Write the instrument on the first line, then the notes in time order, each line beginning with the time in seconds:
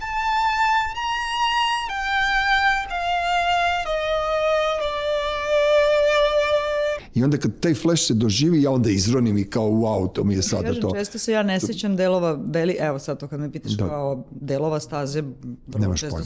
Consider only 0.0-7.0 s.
violin
0.00 A5
0.95 A#5
1.89 G5
2.89 F5
3.85 D#5
4.80 D5